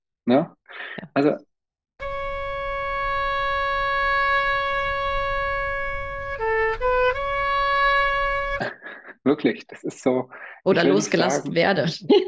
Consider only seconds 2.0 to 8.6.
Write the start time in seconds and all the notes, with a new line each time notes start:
2.00 C#5
6.39 A4
6.80 B4
7.13 C#5